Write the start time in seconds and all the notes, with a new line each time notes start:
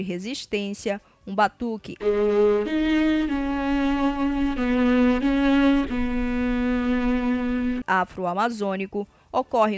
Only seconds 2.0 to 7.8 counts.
2.01 G#3
2.65 D#4
3.28 C#4
4.56 B3
5.21 C#4
5.89 B3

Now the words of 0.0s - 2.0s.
e Resistência, um batuque